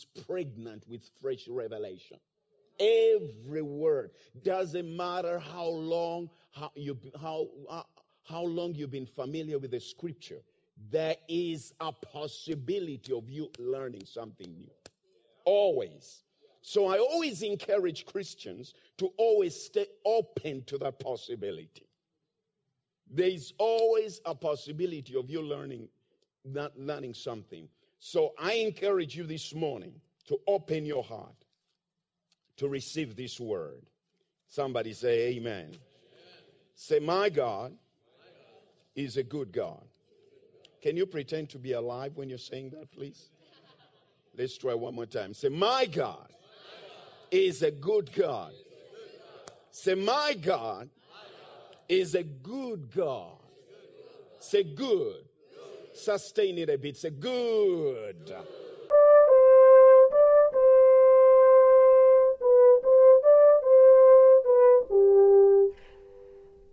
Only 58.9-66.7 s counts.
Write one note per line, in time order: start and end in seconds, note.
58.90 59.28 D5
59.28 60.11 C5
60.11 60.52 D5
60.53 62.39 C5
62.40 62.82 B4
62.83 63.22 C5
63.22 63.62 D5
63.62 64.44 C5
64.44 64.85 B4
64.89 65.72 G4